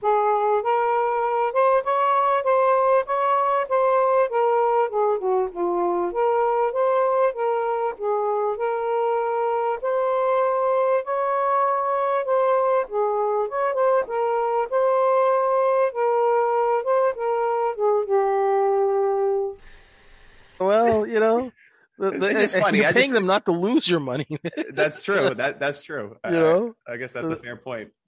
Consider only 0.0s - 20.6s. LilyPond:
\new Staff \with { instrumentName = "saxophone" } { \time 4/4 \tempo 4 = 98 gis'4 ais'4. c''8 cis''4 | c''4 cis''4 c''4 ais'4 | gis'8 fis'8 f'4 ais'4 c''4 | ais'4 gis'4 ais'2 |
c''2 cis''2 | c''4 gis'4 cis''8 c''8 ais'4 | c''2 ais'4. c''8 | ais'4 gis'8 g'2~ g'8 | }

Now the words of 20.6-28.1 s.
Well, you know, It's funny. You're I paying just- them not to lose your money. That's true. That that's true. Uh, know, I guess that's a fair point.